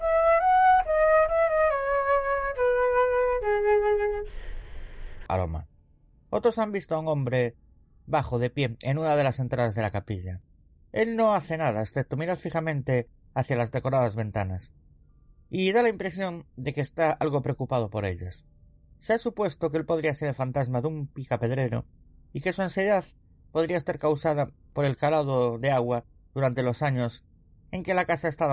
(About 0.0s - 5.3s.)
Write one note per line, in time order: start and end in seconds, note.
0.00 0.39 E5
0.39 0.82 F#5
0.85 1.28 D#5
1.28 1.49 E5
1.49 1.70 D#5
1.70 2.55 C#5
2.56 3.41 B4
3.41 4.26 G#4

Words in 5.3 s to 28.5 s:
aroma. Otros han visto a un hombre bajo de pie en una de las entradas de la capilla. Él no hace nada, excepto mirar fijamente hacia las decoradas ventanas, y da la impresión de que está algo preocupado por ellas. Se ha supuesto que él podría ser el fantasma de un picapedrero y que su ansiedad podría estar causada por el calado de agua durante los años en que la casa ha estado